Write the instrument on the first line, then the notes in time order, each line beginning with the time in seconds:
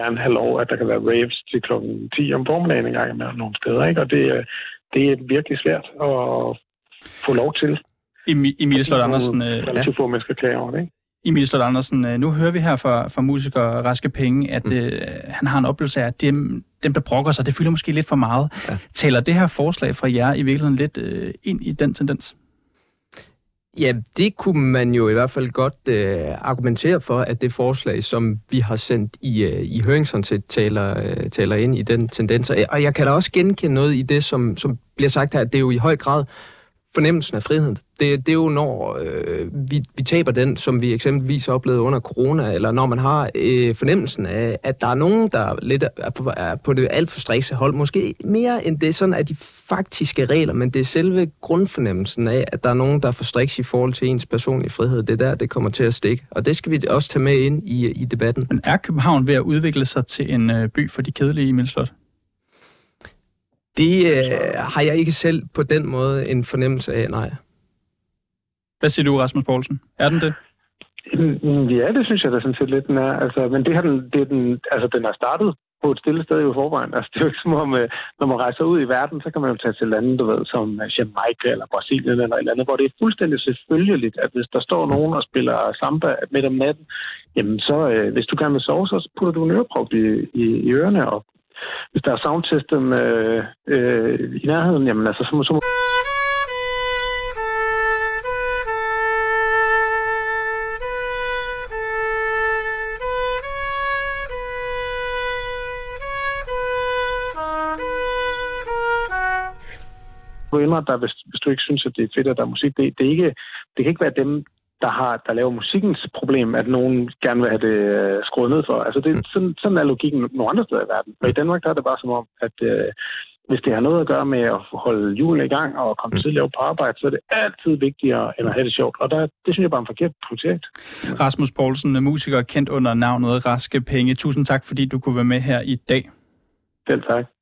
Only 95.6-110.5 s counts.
oboe
95.61 B4
96.04 C#5
96.47 B4
97.35 A4
98.23 B4
98.65 A4
100.80 B4
101.70 A4
103.00 B4
103.42 C#5
104.29 B4
106.00 C#5
106.47 B4
107.34 D#4
107.77 B4
108.66 A#4
109.09 F#4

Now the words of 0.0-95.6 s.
gerne have lov, at der kan være raves til kl. 10 om formiddagen engang imellem nogle steder, ikke? og det, det er virkelig svært at få lov til. Emil Slot Andersen... Øh, ja. få mennesker klager over det, ikke? Emil Slot Andersen, øh, nu hører vi her fra, fra musiker Raske Penge, at mm. øh, han har en oplevelse af, at dem, dem, der brokker sig, det fylder måske lidt for meget. Ja. Taler det her forslag fra jer i virkeligheden lidt øh, ind i den tendens? Ja, det kunne man jo i hvert fald godt øh, argumentere for, at det forslag, som vi har sendt i, øh, i høringsåndsæt, taler, øh, taler ind i den tendens. Og jeg kan da også genkende noget i det, som, som bliver sagt her, at det er jo i høj grad fornemmelsen af frihed. Det, det er jo, når øh, vi, vi taber den, som vi eksempelvis oplevede under corona, eller når man har øh, fornemmelsen af, at der er nogen, der lidt er, på, er på det alt for strikse hold. Måske mere end det sådan af de faktiske regler, men det er selve grundfornemmelsen af, at der er nogen, der er for striks i forhold til ens personlige frihed. Det er der, det kommer til at stikke. Og det skal vi også tage med ind i, i debatten. Men er København ved at udvikle sig til en øh, by for de kedelige i Milslot? Det øh, har jeg ikke selv på den måde en fornemmelse af, nej. Hvad siger du, Rasmus Poulsen? Er den det? Mm, ja, det synes jeg da sådan set lidt, den er. Altså, men det har den, det er den, altså, den er startet på et stille sted i forvejen. Altså, det er jo ikke som om, øh, når man rejser ud i verden, så kan man jo tage til lande, du ved, som Jamaica eller Brasilien eller et eller andet, hvor det er fuldstændig selvfølgeligt, at hvis der står nogen og spiller samba midt om natten, jamen så, øh, hvis du gerne vil sove, så putter du en øreprop i, i, i ørerne og hvis der er sound system øh, øh, i nærheden, jamen altså, så, må, så må